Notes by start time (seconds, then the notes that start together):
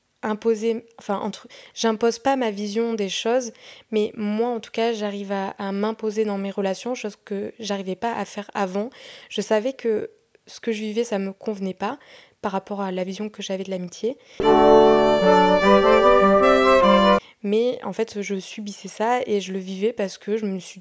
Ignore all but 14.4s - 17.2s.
14.40 D3 A3 F#4 D5
15.19 F#3 D4 A4
15.61 G3 G4 B4
15.81 A3 C5
16.01 B3 D5
16.20 G3
16.38 C4 E5
16.62 C5
16.80 G3 F4 D5
17.01 B4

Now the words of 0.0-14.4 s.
imposer, enfin entre, j'impose pas ma vision des choses, mais moi en tout cas j'arrive à, à m'imposer dans mes relations, chose que j'arrivais pas à faire avant. Je savais que ce que je vivais, ça me convenait pas par rapport à la vision que j'avais de l'amitié.